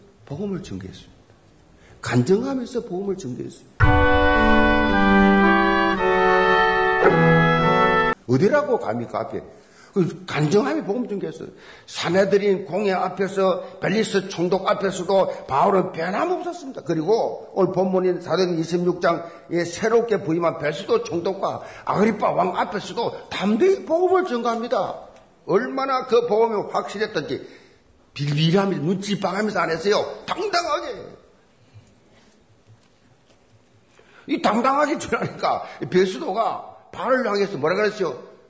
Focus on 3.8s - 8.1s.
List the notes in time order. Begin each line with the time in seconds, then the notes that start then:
3.80 B3 D4 F#4 B4
4.33 A3
4.87 G3 G4
5.39 E4 C#5
5.96 F#3 F#4 A4 D#5
7.06 E3 B3 G#4 E5
7.61 F#3 A4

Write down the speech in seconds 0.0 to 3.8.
복음을 전개했습니다. 간증하면서 복음을 전개했어요.